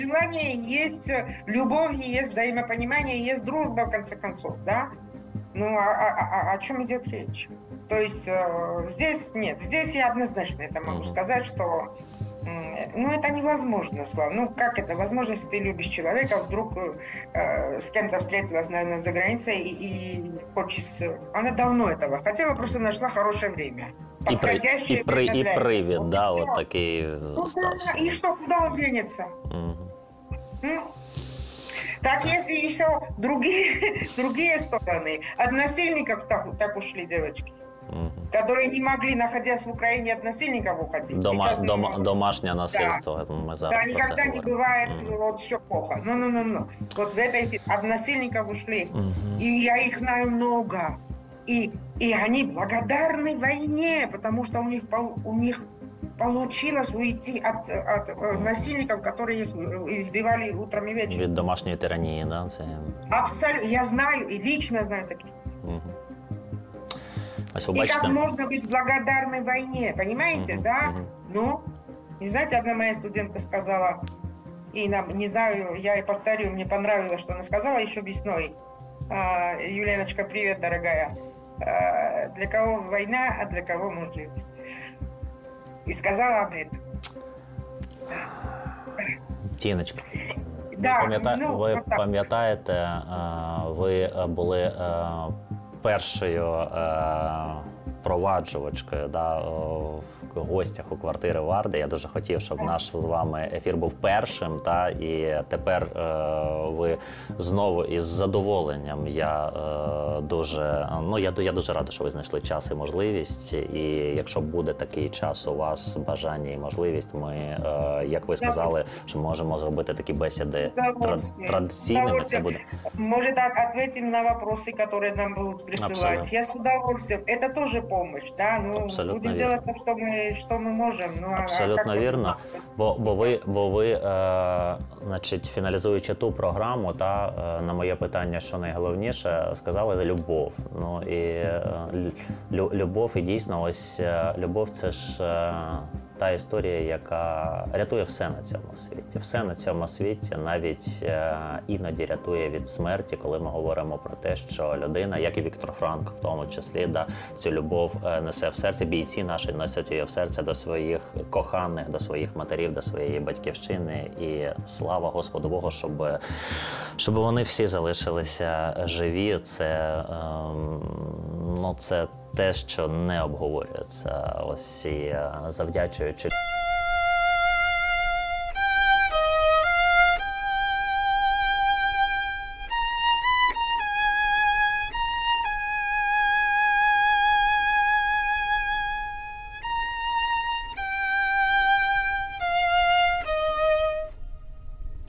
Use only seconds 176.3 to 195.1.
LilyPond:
\new Staff \with { instrumentName = "violin" } { \time 4/4 \tempo 4 = 108 f''1 | g''4 dis''4 f''4 g''4~ | g''2.~ g''8 ais''8~ | ais''8 b''8 ais''8 gis''2 ais''8~ |
ais''8 gis''2.~ gis''8~ | gis''1 | ais''2 g''2~ | g''4 f''4. dis''4. | }